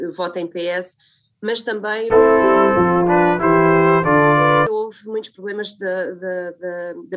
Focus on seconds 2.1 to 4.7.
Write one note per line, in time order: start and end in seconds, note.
2.10 2.41 A3
2.10 3.05 C4
2.10 2.74 E4
2.10 3.07 A4
2.41 2.73 G3
2.74 3.39 F3
2.74 3.38 F4
3.07 3.38 D4
3.07 3.40 B4
3.38 4.04 E3
3.38 4.03 E4
3.38 4.03 G4
3.38 4.04 C5
4.03 4.67 D3
4.03 4.67 F4
4.03 4.35 A4
4.03 4.67 D5
4.37 4.67 B4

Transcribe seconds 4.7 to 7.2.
houve muitos problemas da, da, da, da